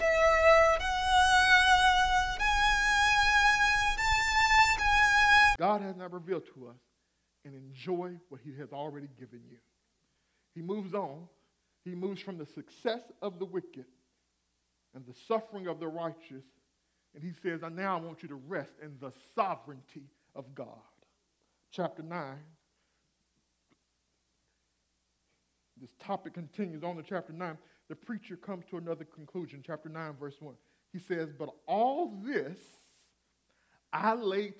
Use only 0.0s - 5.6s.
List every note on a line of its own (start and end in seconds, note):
0.00 0.79 E5
0.79 2.39 F#5
2.39 3.97 G#5
3.97 4.77 A5
4.78 5.56 G#5